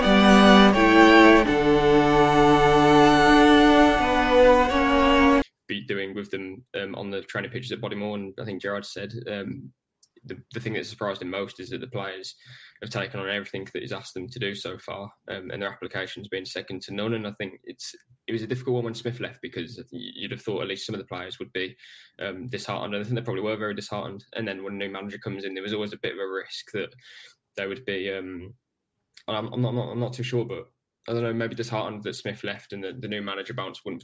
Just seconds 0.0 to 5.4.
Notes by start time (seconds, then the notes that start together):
0.00 G3 B3 D5 F#5
0.72 A3 E4 C#5 G5
1.44 D3 D4 A4 F#5
3.27 D4
3.99 B3 B4
4.69 A#3 C#4 C#5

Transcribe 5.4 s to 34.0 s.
be doing with them um, on the training pitches at Bodymoor. And I think Gerrard said um, the, the thing that surprised him most is that the players have taken on everything that he's asked them to do so far, um, and their application's been second to none. And I think it's it was a difficult one when Smith left because you'd have thought at least some of the players would be um, disheartened. And I think they probably were very disheartened. And then when a new manager comes in, there was always a bit of a risk that they would be um, I'm, I'm, not, I'm not too sure, but I don't know, maybe disheartened that Smith left and the, the new manager bounce wouldn't